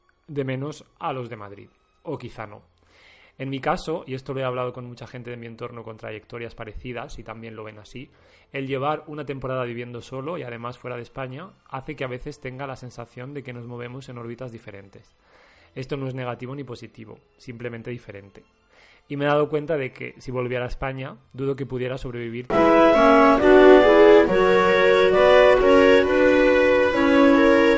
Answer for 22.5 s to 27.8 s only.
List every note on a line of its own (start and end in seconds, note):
22.50 22.94 G#3
22.50 22.94 E4
22.50 22.94 B4
22.50 23.38 E5
22.94 23.39 A#3
22.94 23.38 C#4
22.94 23.38 C#5
23.38 24.27 B3
23.38 23.83 D4
23.38 23.81 F#4
23.38 24.26 D5
23.81 24.28 E4
23.81 24.25 G#4
24.27 25.15 F#3
24.27 26.92 F#4
24.27 25.14 A#4
24.27 25.11 C#5
25.11 25.60 B3
25.11 25.58 B4
25.11 25.55 D5
25.60 26.04 C#4
25.60 26.03 A#4
25.60 26.05 C#5
26.03 26.92 D4
26.03 27.35 B4
26.03 26.93 B4
26.92 27.78 C#4
26.92 27.78 E4
26.92 27.78 C#5
27.36 27.78 A#4